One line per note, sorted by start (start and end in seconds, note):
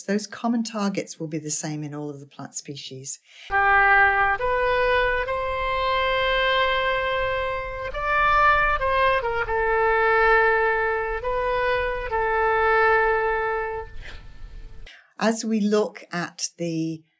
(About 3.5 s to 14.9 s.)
3.50 4.38 G4
4.39 5.26 B4
5.26 7.91 C5
7.93 8.79 D5
8.79 9.22 C5
9.22 9.44 A#4
9.46 11.22 A4
11.22 12.10 B4
12.10 13.86 A4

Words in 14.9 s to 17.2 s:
As we look at the